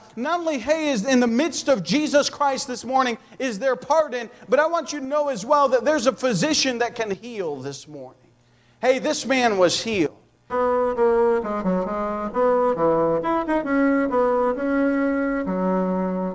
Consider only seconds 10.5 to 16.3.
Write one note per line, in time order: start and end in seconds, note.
10.50 10.95 B3
10.96 11.41 A#3
11.43 11.63 G#3
11.63 11.85 F#3
11.85 12.30 G#3
12.33 12.75 B3
12.75 13.20 E3
13.22 13.45 E4
13.47 13.64 D#4
13.64 14.09 C#4
14.09 14.54 B3
14.55 15.45 C#4
15.46 16.34 F#3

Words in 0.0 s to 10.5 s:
Not only, hey, is in the midst of Jesus Christ this morning is there pardon, but I want you to know as well that there's a physician that can heal this morning. Hey, this man was healed.